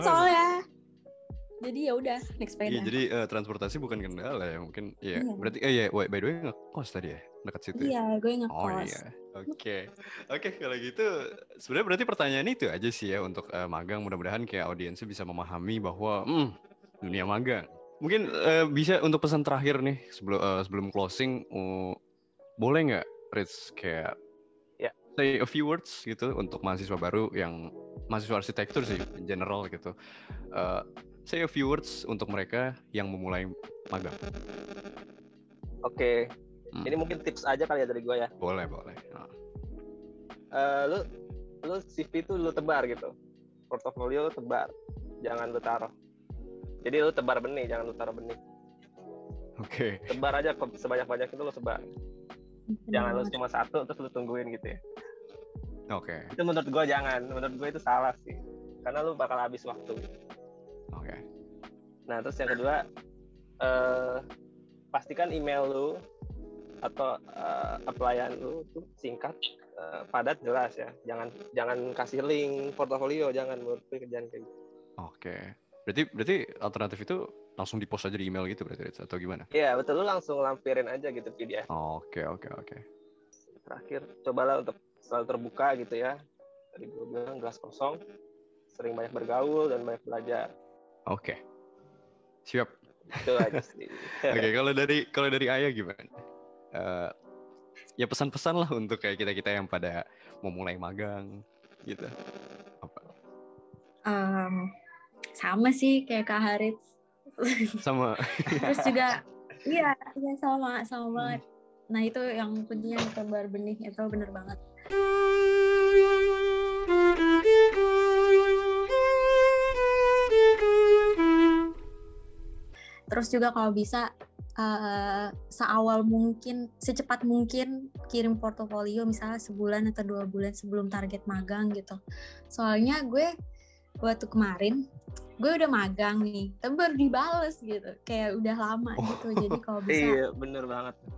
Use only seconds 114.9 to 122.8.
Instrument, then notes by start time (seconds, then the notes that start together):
violin
114.90 G4
116.87 F4
117.18 E4
117.43 A4
117.74 G4
118.88 C5
119.74 B4
120.29 A4
120.59 G#4
121.16 E4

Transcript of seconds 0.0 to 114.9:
soalnya. Jadi ya udah naik sepeda. Iya, jadi eh, transportasi bukan kendala ya, mungkin ya. Iya. Berarti eh ya, by the way ngekos tadi ya, dekat situ. ya? Iya, gue ngekos. Oh iya. Oke. Oke, kalau gitu sebenarnya berarti pertanyaan itu aja sih ya untuk eh, magang. Mudah-mudahan kayak audiensnya bisa memahami bahwa hmm, dunia magang. Mungkin eh, bisa untuk pesan terakhir nih sebelum eh, sebelum closing uh, boleh nggak Rich kayak Ya. say a few words gitu untuk mahasiswa baru yang mahasiswa arsitektur sih in general gitu. Eh, say a few words untuk mereka yang memulai magang. Oke, Hmm. ini mungkin tips aja kali ya dari gue ya. Boleh, boleh. Nah, Eh, lu lu CV itu lu tebar gitu. Portofolio lu tebar. Jangan lu taruh. Jadi lu tebar benih, jangan lu taruh benih. Oke. Tebar aja sebanyak-banyak itu lu sebar. Jangan lu cuma satu terus lu tungguin gitu ya. Oke. Itu menurut gue jangan. Menurut gue itu salah sih. Karena lu bakal habis waktu. Oke. Nah, terus yang kedua, eh, pastikan email lu atau eh, applyan lu tuh singkat, eh, padat, jelas ya. Jangan jangan kasih link portofolio, jangan menurut jangan kayak gitu. Oke. Berarti berarti alternatif itu langsung di post aja di email gitu berarti atau gimana? Iya, betul lu langsung lampirin aja gitu PDF. Oke oke oke. Terakhir, cobalah untuk selalu terbuka gitu ya. Tadi gue bilang gelas kosong, sering banyak bergaul dan banyak belajar. Oke. Siap. Itu aja sih. Oke, kalau dari kalau dari Ayah gimana? Eh, ya pesan-pesan lah untuk kayak kita kita yang pada mau mulai magang gitu. Apa? Em, sama sih kayak Kak Harits. Sama. Terus juga iya, iya sama sama banget. Nah, itu yang kuncinya tebar benih itu bener banget.